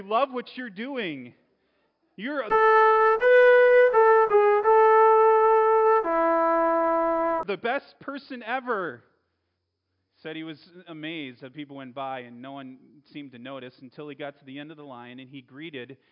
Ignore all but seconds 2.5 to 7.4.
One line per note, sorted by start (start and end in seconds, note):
2.50 3.19 A4
3.21 3.91 B4
3.92 4.27 A4
4.30 4.63 G#4
4.63 6.03 A4
6.03 7.43 E4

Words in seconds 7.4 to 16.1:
the best person ever. Said he was amazed that people went by and no one seemed to notice until he got to the end of the line and he greeted